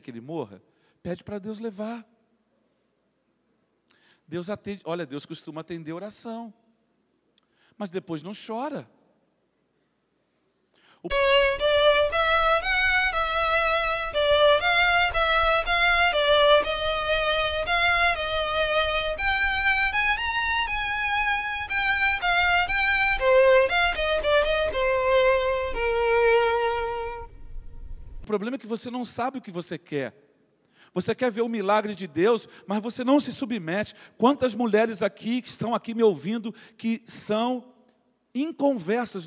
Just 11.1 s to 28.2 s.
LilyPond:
\new Staff \with { instrumentName = "violin" } { \time 4/4 \tempo 4 = 119 cis''4 d''4 e''4 fis''4 | e''2 d''4 f''4 | e''4 f''4 d''4 dis''4~ | dis''4 f''4 dis''2 |
g''4. gis''8 ais''4 gis''4~ | gis''4 g''4 f''4 g''4 | c''4 f''8 dis''8 d''8 dis''8 c''4~ | c''4 ais'2. | }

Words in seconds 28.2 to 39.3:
problema é que você não sabe o que você quer. Você quer ver o milagre de Deus, mas você não se submete. Quantas mulheres aqui que estão aqui me ouvindo que são inconversas